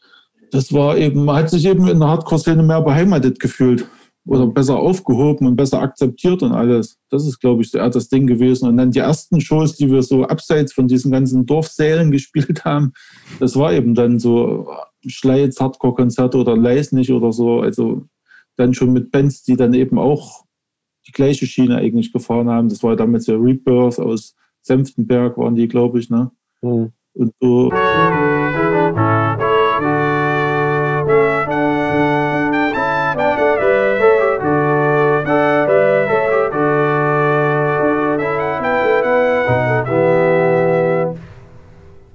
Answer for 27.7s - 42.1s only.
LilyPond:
<<
  \new Staff \with { instrumentName = "trumpet" } { \time 4/4 \tempo 4 = 143 cis''4 b'2 a'4 | cis''4 d''2. | e''4 fis''2~ fis''8 g''8 | a''4 g''8 fis''8 e''2 |
d''2 fis''4 e''4~ | e''4 d''2.~ | d''4 e''8 fis''8 g''4 fis''4~ | fis''4 e''2. | }
  \new Staff \with { instrumentName = "horn" } { \time 4/4 a'2 gis'4 e'4 | a'1~ | a'1~ | a'4 d''2 cis''4 |
a'2 d''2 | cis''4 a'2.~ | a'2 b'2~ | b'8 a'8 g'2. | }
  \new Staff \with { instrumentName = "trombone" } { \time 4/4 fis'2 e'8 d'8 cis'4 | e'4 fis'2. | cis'4 d'2. | e'4 d'4 b'4 a'8 g'8 |
fis'2 a'4 b'4 | a'8 g'8 fis'2.~ | fis'4 e'2. | dis'4 b2. | }
  \new Staff \with { instrumentName = "tuba" } { \time 4/4 fis8 e8 d4 e4 a,4 | a4 d2. | a4 d'4 d4 d'4 | cis'4 b8 a8 g4 a4 |
d2 d'4 g4 | a4 d2. | d'4 cis'4 b8 a8 b4 | b,4 e2. | }
>>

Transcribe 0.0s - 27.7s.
das war eben, man hat sich eben in der Hardcore-Szene mehr beheimatet gefühlt oder besser aufgehoben und besser akzeptiert und alles. Das ist, glaube ich, eher das Ding gewesen. Und dann die ersten Shows, die wir so abseits von diesen ganzen Dorfsälen gespielt haben, das war eben dann so Schleiz, Hardcore-Konzerte oder Leisnig oder so. Also dann schon mit Bands, die dann eben auch die gleiche Schiene eigentlich gefahren haben. Das war damals der Rebirth aus Senftenberg, waren die, glaube ich, ne? Mhm und so.